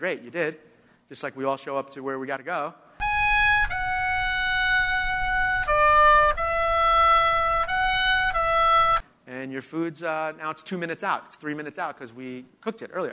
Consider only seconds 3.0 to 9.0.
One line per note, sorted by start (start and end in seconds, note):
3.00 3.67 G#5
3.69 5.66 F#5
5.66 6.33 D5
6.36 7.67 E5
7.67 8.33 F#5
8.33 9.00 E5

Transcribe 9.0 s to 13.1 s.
And your food's uh, now it's two minutes out. It's three minutes out because we cooked it earlier.